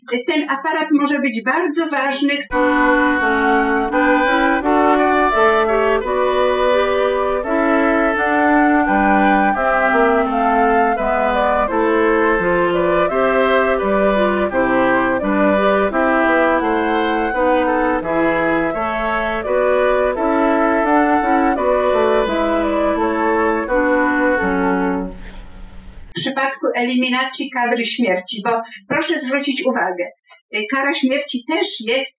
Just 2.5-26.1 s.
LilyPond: <<
  \new Staff \with { instrumentName = "flute" } { \time 4/4 \tempo 4 = 85 b'4 fis''4 g''4 fis''4 | e''4 d''2 e''4 | fis''4 g''4 e''4 f''4 | e''8 d''8 c''4. d''8 e''4 |
d''4 c''4 d''4 e''4 | fis''2 e''2 | d''4 e''4 fis''4 d''4 | e''8 d''8 cis''4 b'4 a'4 | }
  \new Staff \with { instrumentName = "oboe" } { \time 4/4 fis'2 b'4 a'8 d''8~ | d''8 cis''8 b'2 a'4~ | a'4 b'4 g'4 a'4 | b'4 a'4. b'8 c''4 |
b'4 g'4 b'4 g'4 | c''4 b'8 a'8 gis'4 cis''4 | b'4 a'2 b'4~ | b'4 a'4 fis'2 | }
  \new Staff \with { instrumentName = "clarinet" } { \time 4/4 d'4 cis'4 d'8 e'8 fis'4 | a'8 g'8 fis'4 g'4 e'4 | d'2 c'2 | b4 e'4 f'4 g'4~ |
g'8 f'8 e'4 d'8 g'8 e'4~ | e'4 dis'4 e'4 a'4 | fis'4 e'4 d'8 e'8 fis'4 | e'2 d'4 cis'4 | }
  \new Staff \with { instrumentName = "bassoon" } { \time 4/4 b4 a4 b8 cis'8 d'4 | a4 b2 cis'4 | d'4 g4 c'8 ais8 a4 | gis4 a4 f4 c'4 |
g4 c4 g4 c'8 b8 | a4 b4 e4 a4 | b4 cis'4 d'8 cis'8 b8 a8 | gis4 a4 b4 fis4 | }
>>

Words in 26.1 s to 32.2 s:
przypadku eliminacji kary śmierci, bo proszę zwrócić uwagę, y, kara śmierci też jest